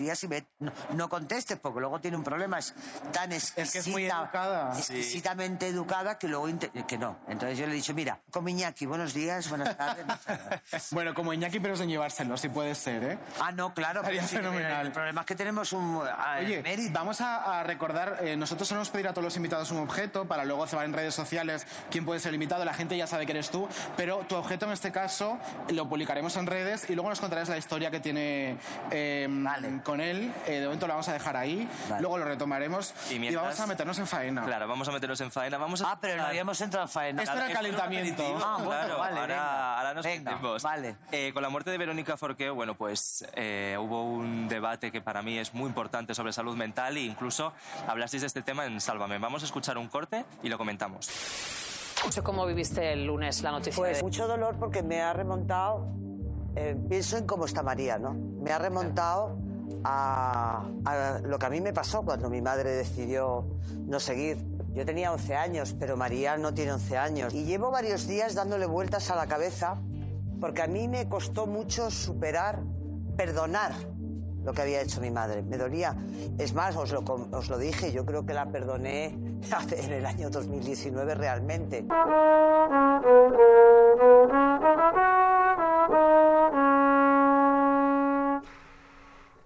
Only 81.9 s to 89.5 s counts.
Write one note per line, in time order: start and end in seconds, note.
81.90 82.06 E4
82.06 82.69 D#4
82.69 83.01 C#4
83.01 83.33 B3
83.34 83.96 A#3
83.96 84.28 B3
84.28 84.60 C#4
84.62 84.77 D#4
84.77 84.93 E4
84.94 85.57 F#4
85.57 85.89 E4
85.91 86.52 D#4
86.52 88.43 C#4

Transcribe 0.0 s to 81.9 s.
días y ve, no, no contestes porque luego tiene un problema es tan exquisita, que es muy educada. exquisitamente educada que luego que no entonces yo le he dicho mira con Iñaki buenos días buenas tardes Bueno, como Iñaki, pero sin llevárselo, si puede ser, ¿eh? ah no claro pero sí, fenomenal. el problema es que tenemos un Oye, vamos a, a recordar, eh, nosotros solemos pedir a todos los invitados un objeto para luego cebar en redes sociales quién puede ser el invitado, la gente ya sabe que eres tú, pero tu objeto en este caso lo publicaremos en redes y luego nos contarás la historia que tiene eh, con él. Eh, de momento lo vamos a dejar ahí, luego lo retomaremos y, mientras- vamos a meternos en faena. Claro, vamos a meternos en faena. Vamos a ah pero no habíamos entrado en faena Esto era el calentamiento. Ah, bueno, claro, vale, ahora, venga. ahora nos Venga, metemos. vale. Eh, con la muerte de Verónica Forqué, bueno, pues eh, hubo un debate que para mí es muy importante sobre salud mental e incluso hablasteis de este tema en Sálvame. Vamos a escuchar un corte y lo comentamos. Cómo viviste el lunes la noticia. Pues de- mucho dolor porque me ha remontado, eh, pienso en cómo está María, ¿no? Me ha remontado a, lo que a mí me pasó cuando mi madre decidió no seguir. Yo tenía 11 años, pero María no tiene 11 años. Y llevo varios días dándole vueltas a la cabeza porque a mí me costó mucho superar, perdonar lo que había hecho mi madre. Me dolía. Es más, os lo, os lo dije, yo creo que la perdoné en el año 2019 realmente.